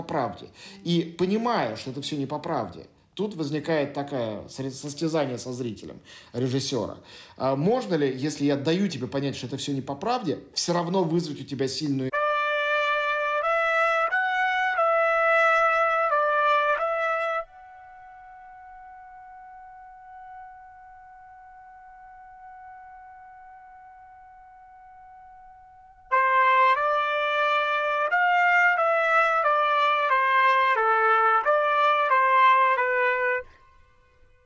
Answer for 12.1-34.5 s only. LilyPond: \new Staff \with { instrumentName = "trumpet" } { \time 4/4 \tempo 4 = 90 d''2 e''4 fis''4 | e''2 d''4 e''4 | fis''1~ | fis''1~ |
fis''1~ | fis''4 c''4 d''2 | f''4 e''4 d''4 c''4 | a'4 d''4 c''4 b'4 | }